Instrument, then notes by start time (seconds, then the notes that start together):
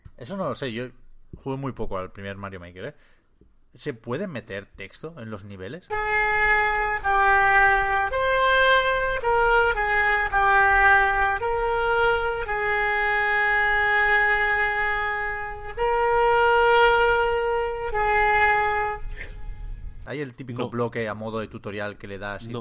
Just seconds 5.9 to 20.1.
oboe
5.90 G#4
7.03 G4
8.11 C5
9.22 A#4
9.75 G#4
10.31 G4
11.40 A#4
12.46 G#4
15.77 A#4
17.92 G#4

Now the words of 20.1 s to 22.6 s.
¿Hay el típico No. bloque a modo de tutorial que le das y No.